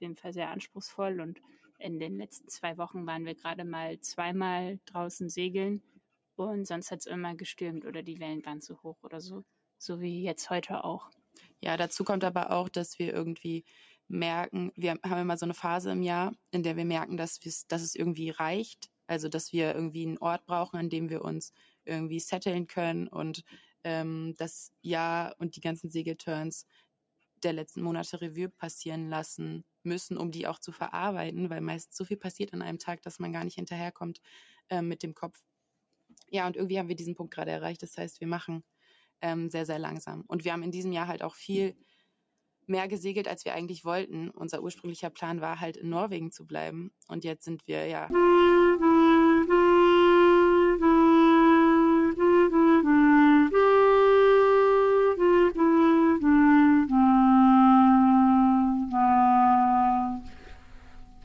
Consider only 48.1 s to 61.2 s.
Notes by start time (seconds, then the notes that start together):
48.10 F4
48.77 E4
49.46 F4
50.78 E4
52.16 F4
52.49 E4
52.82 D4
53.50 G4
55.16 F4
55.55 E4
56.19 D4
56.86 C4
58.88 B3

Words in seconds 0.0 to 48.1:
jeden Fall sehr anspruchsvoll und in den letzten zwei Wochen waren wir gerade mal zweimal draußen segeln und sonst hat es immer gestürmt oder die Wellen waren zu hoch oder so, so wie jetzt heute auch. Ja, dazu kommt aber auch, dass wir irgendwie merken, wir haben immer so eine Phase im Jahr, in der wir merken, dass, dass es irgendwie reicht, also dass wir irgendwie einen Ort brauchen, an dem wir uns irgendwie setteln können und ähm, das Jahr und die ganzen Segelturns der letzten Monate Revue passieren lassen müssen, um die auch zu verarbeiten, weil meist so viel passiert an einem Tag, dass man gar nicht hinterherkommt äh, mit dem Kopf. Ja, und irgendwie haben wir diesen Punkt gerade erreicht. Das heißt, wir machen ähm, sehr, sehr langsam. Und wir haben in diesem Jahr halt auch viel mehr gesegelt, als wir eigentlich wollten. Unser ursprünglicher Plan war halt in Norwegen zu bleiben. Und jetzt sind wir, ja,